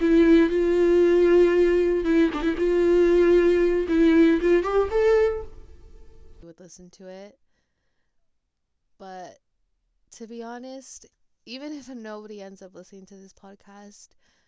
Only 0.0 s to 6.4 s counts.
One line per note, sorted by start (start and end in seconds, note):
0.00 0.49 E4
0.49 2.04 F4
2.04 2.30 E4
2.33 2.41 D4
2.41 2.54 E4
2.57 3.86 F4
3.88 4.40 E4
4.41 4.63 F4
4.63 4.89 G4
4.90 5.42 A4